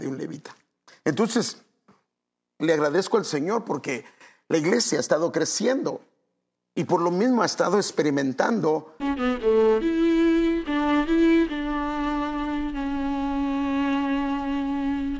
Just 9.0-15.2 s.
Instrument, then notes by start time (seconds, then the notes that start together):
viola
9.00 C#4
9.17 B3
9.42 A3
9.81 E4
10.67 D4
11.06 E4
11.49 D4
12.73 C#4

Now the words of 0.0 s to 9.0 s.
de un levita. Entonces, le agradezco al Señor porque la iglesia ha estado creciendo y por lo mismo ha estado experimentando